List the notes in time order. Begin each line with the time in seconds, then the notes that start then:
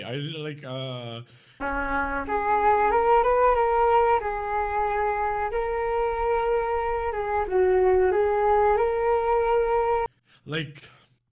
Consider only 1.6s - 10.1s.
1.60 C#4
2.27 G#4
2.91 A#4
3.23 B4
3.54 A#4
4.20 G#4
5.51 A#4
7.12 G#4
7.47 F#4
8.11 G#4
8.77 A#4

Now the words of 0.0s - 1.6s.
I like, uh,